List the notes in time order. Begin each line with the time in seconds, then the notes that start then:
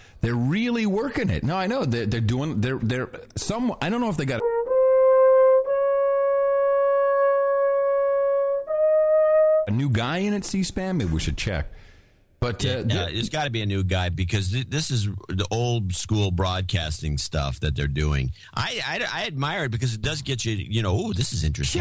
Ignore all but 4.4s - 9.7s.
4.40 A#4
4.66 C5
5.65 C#5
8.67 D#5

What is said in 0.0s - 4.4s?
They're really working it. No, I know they're, they're doing, they're, they're, some, I don't know if they got